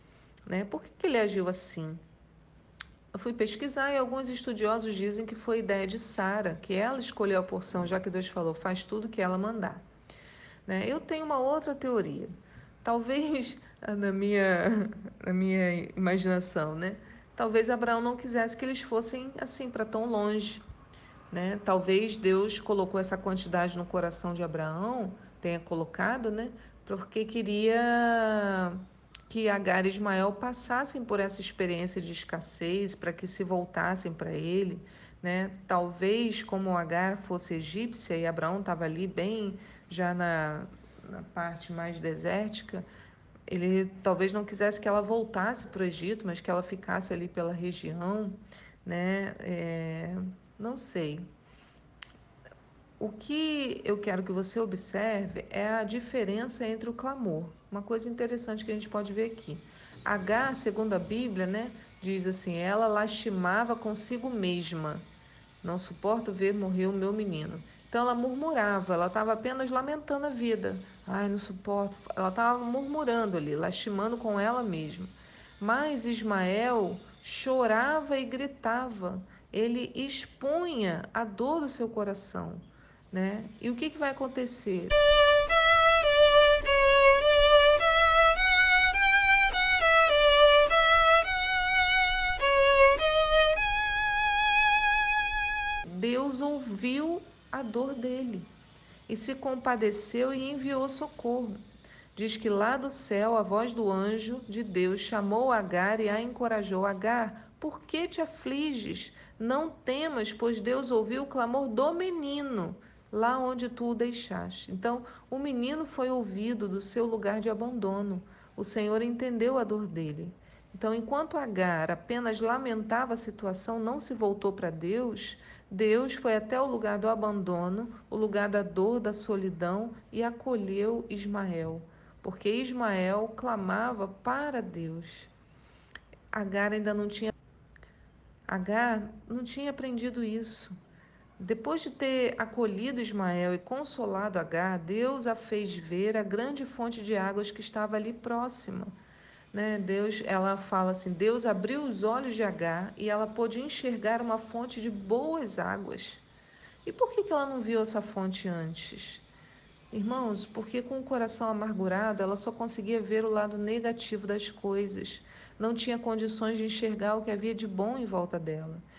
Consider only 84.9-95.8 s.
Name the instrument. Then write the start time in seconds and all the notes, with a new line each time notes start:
violin
84.90 D5
85.49 E5
86.02 D5
86.65 C#5
87.21 D5
87.79 E5
88.35 F#5
88.93 G5
89.53 F#5
89.80 E5
90.09 D5
90.70 E5
91.24 F#5
92.40 C#5
92.98 D#5
93.56 G#5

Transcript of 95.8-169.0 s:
Deus ouviu a dor dele e se compadeceu e enviou socorro. Diz que lá do céu a voz do anjo de Deus chamou Agar e a encorajou: Agar, por que te afliges? Não temas, pois Deus ouviu o clamor do menino lá onde tu o deixaste. Então, o menino foi ouvido do seu lugar de abandono. O Senhor entendeu a dor dele. Então, enquanto Agar apenas lamentava a situação, não se voltou para Deus, Deus foi até o lugar do abandono, o lugar da dor, da solidão e acolheu Ismael, porque Ismael clamava para Deus. Agar ainda não tinha Agar não tinha aprendido isso. Depois de ter acolhido Ismael e consolado Agar, Deus a fez ver a grande fonte de águas que estava ali próxima né? Deus, ela fala assim: Deus abriu os olhos de Agar e ela pôde enxergar uma fonte de boas águas. E por que, que ela não viu essa fonte antes? Irmãos, porque com o coração amargurado ela só conseguia ver o lado negativo das coisas, não tinha condições de enxergar o que havia de bom em volta dela.